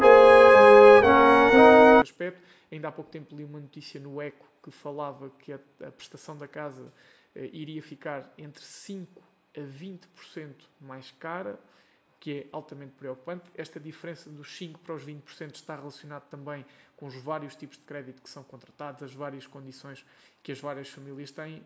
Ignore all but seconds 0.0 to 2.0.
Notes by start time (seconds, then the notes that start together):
0.00 A#3 G#4 C5 G#5
0.52 G#3
1.01 A#3 C#4 A#4 F#5
1.51 C4 D#4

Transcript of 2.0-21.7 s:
aspecto. Ainda há pouco tempo li uma notícia no ECO que falava que a, a prestação da casa uh, iria ficar entre 5% a 20% mais cara que é altamente preocupante. Esta diferença dos 5% para os 20% está relacionado também com os vários tipos de crédito que são contratados, as várias condições que as várias famílias têm.